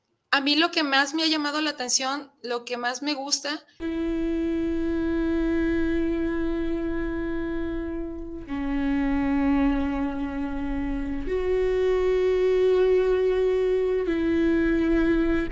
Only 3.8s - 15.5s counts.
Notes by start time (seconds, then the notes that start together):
3.80 E4
8.46 C#4
11.27 F#4
14.06 E4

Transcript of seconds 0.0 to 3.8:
a mí lo que más me ha llamado la atención, lo que más me gusta,